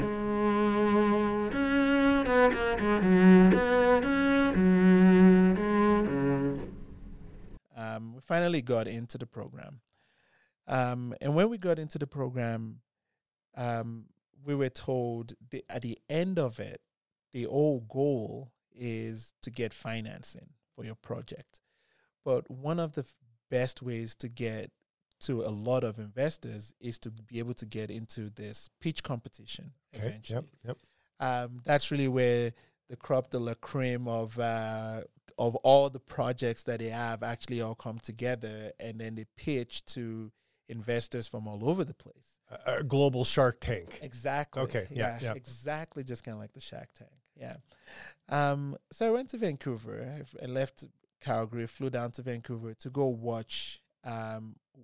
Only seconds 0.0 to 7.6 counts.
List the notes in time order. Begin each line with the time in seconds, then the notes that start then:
0.00 G#3
1.52 C#4
2.26 B3
2.53 A#3
2.79 G#3
3.01 F#3
3.53 B3
4.02 C#4
4.54 F#3
5.56 G#3
6.07 C#3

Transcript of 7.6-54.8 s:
Um, we finally got into the program. Um, and when we got into the program, um, we were told at the end of it, the whole goal is to get financing for your project. But one of the best ways to get to a lot of investors is to be able to get into this pitch competition okay. eventually. Yep, yep. Um, that's really where the crop de la creme of uh, of all the projects that they have actually all come together, and then they pitch to investors from all over the place. A, a global Shark Tank. Exactly. Okay. Yeah. yeah, Exactly. Just kind of like the Shark Tank. Yeah. Um, so I went to Vancouver. I left Calgary, flew down to Vancouver to go watch um,